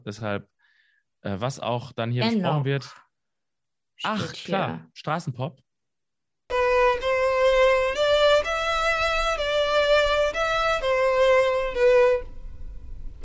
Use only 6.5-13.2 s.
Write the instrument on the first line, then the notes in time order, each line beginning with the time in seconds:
violin
6.50 B4
7.01 C5
7.95 D5
8.44 E5
9.37 D5
10.33 E5
10.81 C5
11.74 B4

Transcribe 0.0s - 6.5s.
Deshalb, äh, was auch dann hier Enoch. besprochen wird. Ach, klar, hier. Straßenpop.